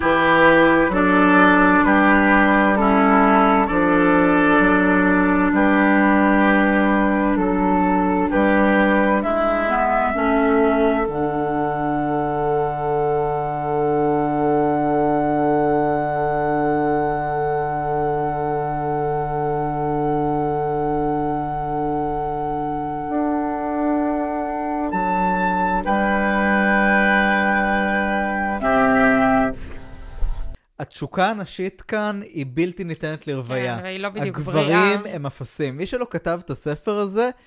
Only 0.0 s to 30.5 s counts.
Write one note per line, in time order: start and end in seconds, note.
0.00 0.88 E3
0.00 0.91 E4
0.00 0.91 G4
0.00 0.94 B4
0.88 1.80 F#3
0.88 2.76 D4
0.88 1.84 A4
0.94 1.84 D5
1.84 3.69 G3
1.84 2.78 G4
1.84 2.76 B4
2.76 3.67 C#4
2.76 3.66 E4
2.76 3.66 A4
3.66 4.59 F3
3.66 9.67 D4
3.66 5.51 A4
3.66 5.51 D5
4.59 5.51 F#3
5.52 7.36 G3
5.52 7.38 G4
5.52 7.36 B4
7.36 8.28 F#3
7.36 8.29 A4
8.29 9.23 G3
8.29 9.21 G4
8.29 9.22 B4
9.22 10.14 G#3
9.22 10.14 E4
9.22 11.07 E5
9.68 10.13 B3
10.13 11.07 A3
10.13 11.05 C#4
10.13 25.83 A4
11.05 23.07 D3
11.05 28.58 D4
11.05 24.90 F#5
23.08 24.92 D4
24.90 25.84 F#3
24.90 25.82 A5
25.84 28.61 G3
25.84 28.61 B4
25.84 28.60 G5
28.60 29.53 C3
28.60 29.52 C4
28.60 29.55 G4
28.60 29.52 E5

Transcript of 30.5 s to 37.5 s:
התשוקה הנשית כאן היא בלתי ניתנת לרוויה. כן, והיא לא בדיוק בריאה. הגברים הם אפסים. מי שלא כתב את הספר הזה,